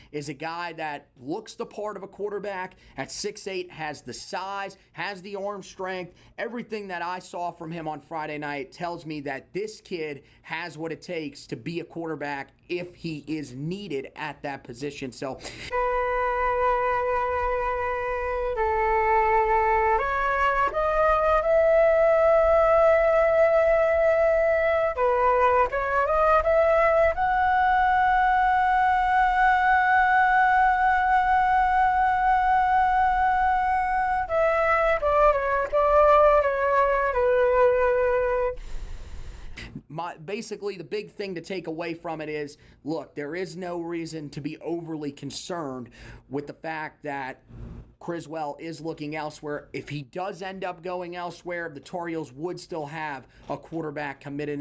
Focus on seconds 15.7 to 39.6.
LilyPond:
\new Staff \with { instrumentName = "flute" } { \time 4/4 \tempo 4 = 84 b'1 | a'2 cis''4 dis''4 | e''1~ | e''4 b'4 cis''8 dis''8 e''4 |
fis''1~ | fis''1~ | fis''2 e''4 d''8 cis''8 | d''4 cis''4 b'2 | }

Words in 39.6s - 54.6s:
my, basically, the big thing to take away from it is look, there is no reason to be overly concerned with the fact that Criswell is looking elsewhere. If he does end up going elsewhere, the Tar would still have a quarterback committed